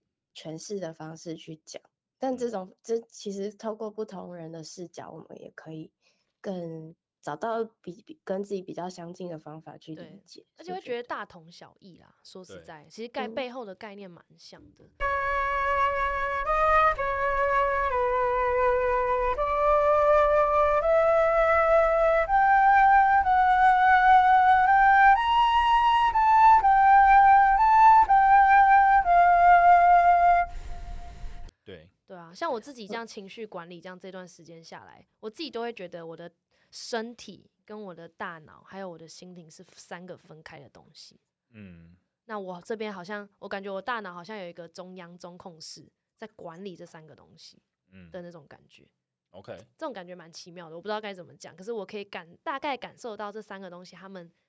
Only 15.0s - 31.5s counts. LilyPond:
\new Staff \with { instrumentName = "flute" } { \time 4/4 \tempo 4 = 124 cis''2. dis''4 | cis''2 b'2~ | b'4 d''2. | e''2. g''4~ |
g''4 fis''2. | g''4 ais''2 a''4 | g''2 a''4 g''4~ | g''4 f''2. | }